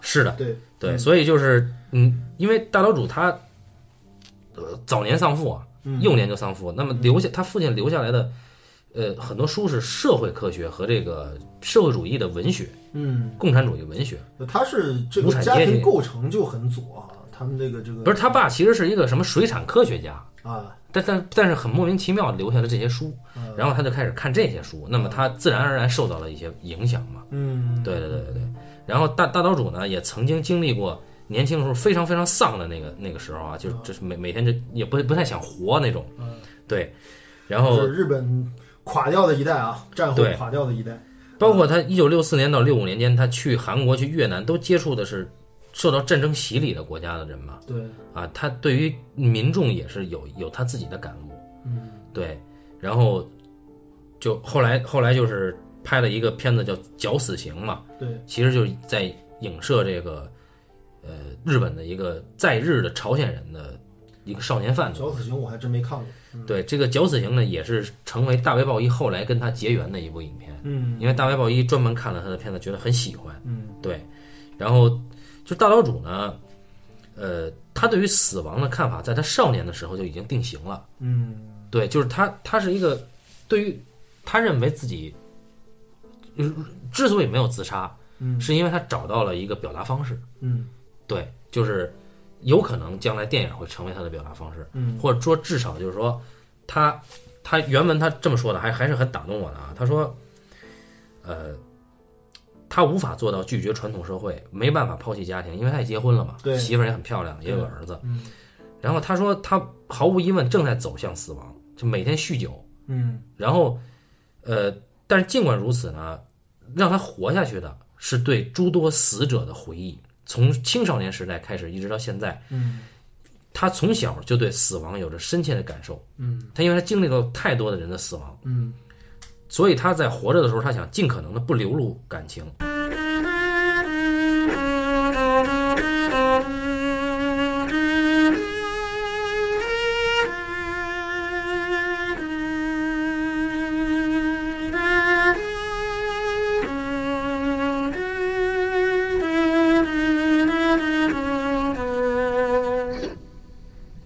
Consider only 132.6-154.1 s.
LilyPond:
\new Staff \with { instrumentName = "cello" } { \time 4/4 \tempo 4 = 94 d'8 dis'8 f'4 dis'4 cis'4 | c'8 cis'8 dis'8 c'8 cis'2 | dis'4 gis'2 ais'4 | f'2. dis'4~ |
dis'2. f'4 | gis'2 cis'2 | fis'2 e'4 dis'4 | e'8 dis'8 cis'4 b2 | }